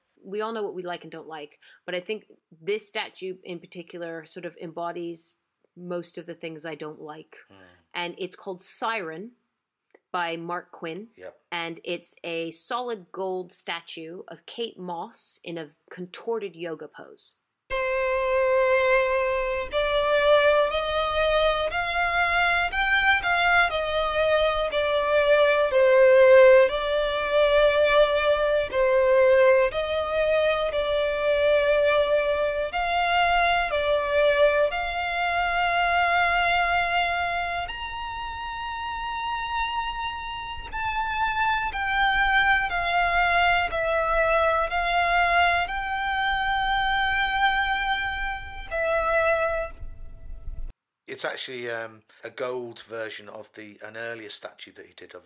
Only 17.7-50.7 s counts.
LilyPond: \new Staff \with { instrumentName = "violin" } { \time 4/4 \tempo 4 = 60 c''2 d''4 dis''4 | f''4 g''8 f''8 dis''4 d''4 | c''4 d''2 c''4 | dis''4 d''2 f''4 |
d''4 f''2. | ais''2. a''4 | g''4 f''4 e''4 f''4 | g''2. e''4 | }